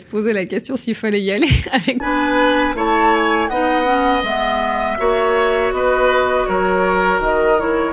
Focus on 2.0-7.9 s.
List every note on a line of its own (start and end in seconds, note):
2.00 2.74 B3
2.00 2.75 D4
2.00 2.75 B4
2.00 2.74 G#5
2.74 3.48 A3
2.74 3.49 E4
2.74 3.49 C#5
2.74 3.15 A5
3.15 3.47 G#5
3.47 4.23 B3
3.47 3.84 D#4
3.47 4.97 D#5
3.47 4.21 F#5
3.84 4.21 C#4
4.23 4.97 G#3
4.23 4.97 B3
4.23 5.73 E5
4.97 5.71 A#3
4.97 7.57 F#4
4.97 5.73 C#5
5.71 6.46 B3
5.71 6.48 B4
5.71 6.46 D#5
6.46 7.19 F#3
6.46 7.92 A#4
6.46 7.20 C#5
7.19 7.92 D#3
7.19 7.59 D#5
7.57 7.92 E4
7.57 7.92 C#5